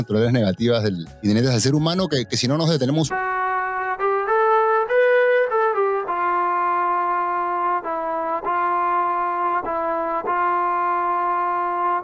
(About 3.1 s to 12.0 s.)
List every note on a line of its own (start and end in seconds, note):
3.10 3.99 F#4
3.99 4.27 G4
4.27 4.86 A4
4.88 5.48 B4
5.50 5.74 A4
5.74 6.04 G4
6.07 7.83 F4
7.83 8.43 E4
8.45 9.63 F4
9.65 10.24 E4
10.26 12.03 F4